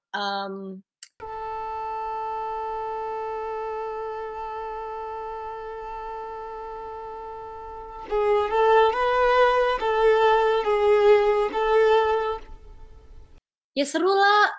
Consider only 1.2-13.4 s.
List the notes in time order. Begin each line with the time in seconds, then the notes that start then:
1.20 A4
8.09 G#4
8.50 A4
8.93 B4
9.79 A4
10.64 G#4
11.52 A4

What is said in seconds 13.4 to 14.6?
ya seru lah